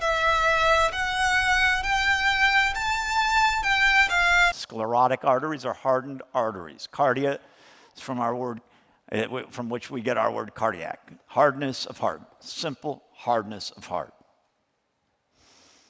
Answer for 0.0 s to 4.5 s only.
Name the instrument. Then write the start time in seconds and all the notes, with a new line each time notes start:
violin
0.00 E5
0.92 F#5
1.83 G5
2.74 A5
3.63 G5
4.09 F5